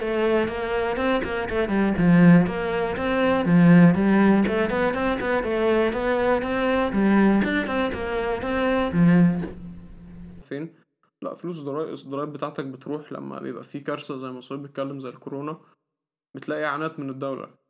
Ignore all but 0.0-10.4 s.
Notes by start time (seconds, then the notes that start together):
0.00 A3
0.48 A#3
0.96 C4
1.23 A#3
1.49 A3
1.68 G3
1.98 F3
2.46 A#3
2.96 C4
3.45 F3
3.94 G3
4.47 A3
4.69 B3
4.93 C4
5.20 B3
5.43 A3
5.92 B3
6.42 C4
6.92 G3
7.43 D4
7.66 C4
7.93 A#3
8.41 C4
8.92 F3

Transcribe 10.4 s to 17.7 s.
فين؟ لا فلوس الضرايب بتاعتك بتروح لما بيبقى في كارثة زي ما صهيب بيتكلم زي الكورونا بتلاقي إعانات من الدولة